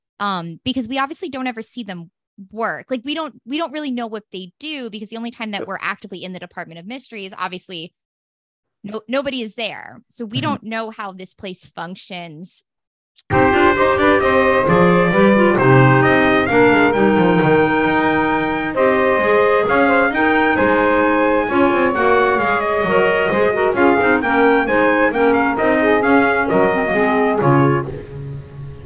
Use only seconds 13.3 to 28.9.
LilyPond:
<<
  \new Staff \with { instrumentName = "trumpet" } { \time 4/4 \tempo 4 = 132 c''4. d''8 dis''4 d''4~ | d''4 c''4 dis''4 f''4 | g''1 | dis''2 f''4 g''4 |
gis''2. fis''4 | f''8 dis''2~ dis''8 f''4 | g''4 gis''4 g''8 f''8 dis''4 | f''4 dis''2 cis''4 | }
  \new Staff \with { instrumentName = "saxophone" } { \time 4/4 g'4 c''8 b'8 c''2 | b'4 g'2 ais'4~ | ais'1 | c''2 cis''8 c''8 ais'4 |
c''2 cis''2~ | cis''2 c''8 ais'8 gis'4 | ais'4 c''4 ais'4. gis'8~ | gis'4 ais'4 gis'2 | }
  \new Staff \with { instrumentName = "clarinet" } { \time 4/4 dis'8 f'8 g'2 gis'4 | g'8 f'8 dis'2 d'4 | dis'1 | g'4 gis'2 dis'4~ |
dis'2 f'4 fis'4 | gis'4 ais'4 gis'8 fis'8 f'8 dis'8 | cis'4 dis'4 cis'4 dis'4 | cis'4. c'16 ais16 c'4 f'4 | }
  \new Staff \with { instrumentName = "double bass" } { \time 4/4 c'8 d'8 dis'8 d'8 c'4 f4 | g4 c4 c'4 ais8 gis8 | g8 f8 dis4 dis'2 | c'4 gis4 cis'4 dis'4 |
gis2 cis'8 c'8 ais4 | gis4 fis4 gis4 cis'8 c'8 | ais4 gis4 ais4 c'4 | cis'4 fis4 gis4 cis4 | }
>>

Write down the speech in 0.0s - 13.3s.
Um, because we obviously don't ever see them work like we don't we don't really know what they do because the only time that we're actively in the department of mysteries obviously no nobody is there so we Mhm. don't know how this place functions